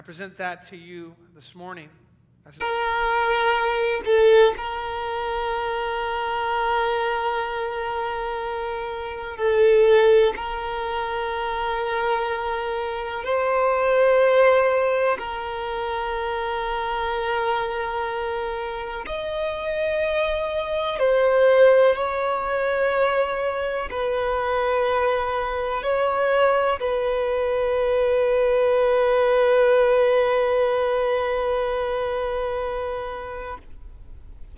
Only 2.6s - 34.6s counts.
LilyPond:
\new Staff \with { instrumentName = "violin" } { \time 4/4 \tempo 4 = 62 ais'4. a'8 ais'2~ | ais'2. a'4 | ais'2. c''4~ | c''4 ais'2.~ |
ais'4 dis''2 c''4 | cis''2 b'2 | cis''4 b'2.~ | b'1 | }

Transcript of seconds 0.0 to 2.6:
present that to you this morning as